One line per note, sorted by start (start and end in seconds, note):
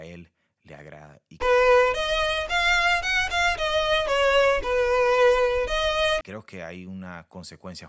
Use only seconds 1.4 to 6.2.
1.41 1.94 B4
1.94 2.47 D#5
2.49 3.02 F5
3.02 3.29 F#5
3.30 3.57 F5
3.57 4.07 D#5
4.07 4.60 C#5
4.63 5.67 B4
5.67 6.20 D#5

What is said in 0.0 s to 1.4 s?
Él le agrada. Y